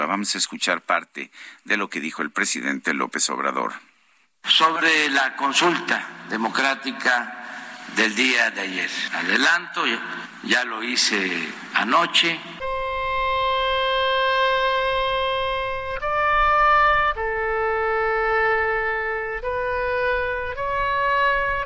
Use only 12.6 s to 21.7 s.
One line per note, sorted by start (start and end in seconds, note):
12.60 16.00 C5
16.01 17.14 D5
17.15 19.42 A4
19.42 20.56 B4
20.56 21.66 C#5